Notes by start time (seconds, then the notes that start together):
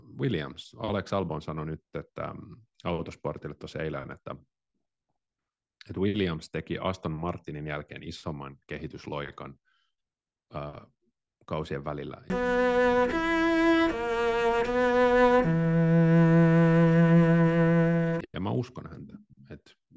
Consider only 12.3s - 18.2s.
12.30 B3
13.11 E4
13.89 A#3
14.65 B3
15.43 E3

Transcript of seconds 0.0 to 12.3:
Williams. Alex Albon sanoi nyt, että mm, autosportille tuossa eilen, että, että Williams teki Aston Martinin jälkeen isomman kehitysloikan ää, kausien välillä.